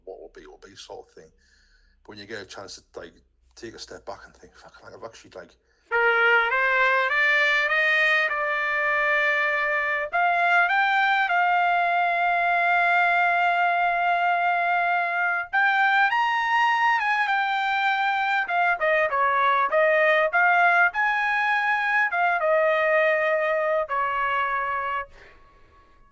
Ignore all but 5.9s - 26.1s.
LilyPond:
\new Staff \with { instrumentName = "trumpet" } { \time 4/4 \tempo 4 = 100 ais'4 c''4 d''4 dis''4 | d''2. f''4 | g''4 f''2.~ | f''1 |
g''4 ais''4. gis''8 g''4~ | g''4 f''8 dis''8 cis''4 dis''4 | f''4 gis''2 f''8 dis''8~ | dis''2 cis''2 | }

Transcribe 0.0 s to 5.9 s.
what will be, will be, sort of thing. But when you get a chance to like take a step back and think, fuck, like I've actually like,